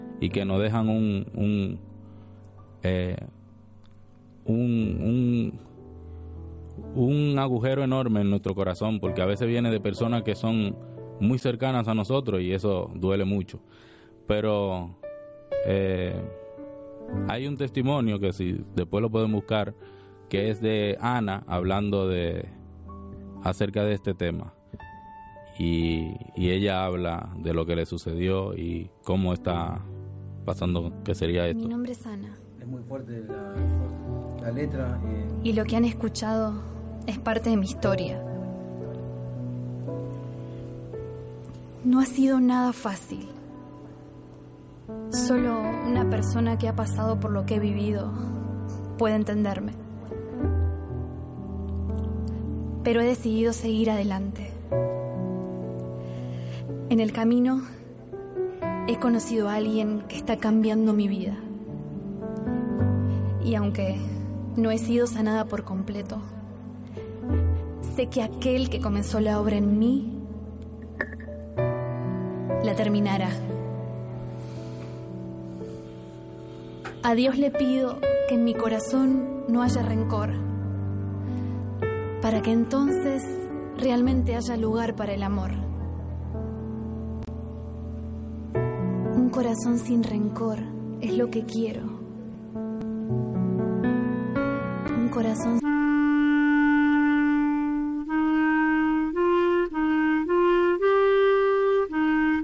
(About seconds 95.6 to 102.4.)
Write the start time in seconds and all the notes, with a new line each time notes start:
95.60 D4
98.05 D#4
99.12 F4
99.71 D#4
100.25 F4
100.78 G4
101.88 D#4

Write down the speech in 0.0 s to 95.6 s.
y que nos dejan un, un eh, un, un, un agujero enorme en nuestro corazón, porque a veces viene de personas que son muy cercanas a nosotros y eso duele mucho. Pero eh, hay un testimonio que si después lo pueden buscar, que es de Ana hablando de acerca de este tema. Y, y ella habla de lo que le sucedió y cómo está pasando, que sería Mi esto. nombre es Ana Muy fuerte la, la letra. eh, y lo que han escuchado es parte de mi historia. No ha sido nada fácil. Solo una persona que ha pasado por lo que he vivido puede entenderme. Pero he decidido seguir adelante. En el camino he conocido a alguien que está cambiando mi vida. Y aunque no he sido sanada por completo, sé que aquel que comenzó la obra en mí la terminará. A Dios le pido que en mi corazón no haya rencor, para que entonces realmente haya lugar para el amor. Un corazón sin rencor es lo que quiero. Corazón